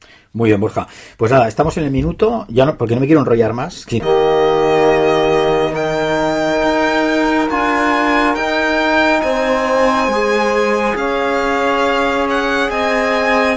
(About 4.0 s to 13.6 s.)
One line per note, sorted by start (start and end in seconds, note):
4.00 6.62 D#3
4.00 5.72 A#3
4.00 5.71 G4
4.00 5.74 D#5
5.71 7.46 D#4
5.71 9.19 A#4
5.71 7.48 G5
6.62 7.49 D#4
7.49 8.35 D4
7.49 8.36 F4
7.49 8.35 G#5
8.35 9.22 D#4
8.35 10.10 D#4
8.35 9.21 G5
9.21 10.07 C4
9.21 10.96 C5
9.21 10.95 G#5
10.07 10.94 G#3
10.07 13.57 G#4
10.95 12.69 C#4
10.95 12.70 C#5
10.95 12.27 F5
12.29 12.70 F#5
12.70 13.57 C4
12.70 13.57 D#5
12.70 13.57 G#5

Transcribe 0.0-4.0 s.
Muy bien, Borja. Pues nada, estamos en el minuto, ya no, porque no me quiero enrollar más, si